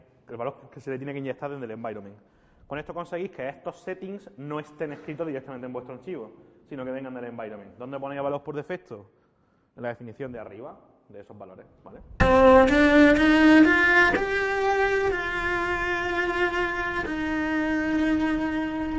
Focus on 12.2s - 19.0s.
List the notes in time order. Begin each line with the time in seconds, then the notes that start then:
12.20 C4
12.68 D4
13.17 D#4
13.64 F4
14.16 G4
15.11 F4
17.05 D#4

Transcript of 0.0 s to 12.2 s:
el valor que se le tiene que inyectar desde el environment. Con esto conseguís que estos settings no estén escritos directamente en vuestro archivo, sino que vengan del environment. ¿Dónde ponéis valores por defecto? En la definición de arriba de esos valores, ¿vale?